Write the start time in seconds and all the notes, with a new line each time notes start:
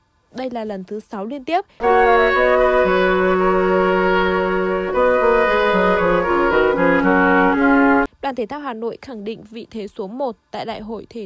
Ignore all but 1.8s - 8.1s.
1.80 A#3 F#4 C#5 F#5
2.05 F5
2.17 E5
2.33 B3 D#5
2.58 B4
2.84 F#3 C#5
3.38 A#4
4.93 B3 B4 D#5
5.20 A#3
5.47 G#3 G#4
5.72 F#3
5.97 F3 C#5
6.23 C#3 F4 A#4
6.50 D#3 F#4 B4
6.73 F3 C#4 G#4
7.02 F#3 F#4 A#4
7.52 C#4 G#4
7.59 F4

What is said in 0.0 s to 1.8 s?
Đây là lần thứ 6 liên tiếp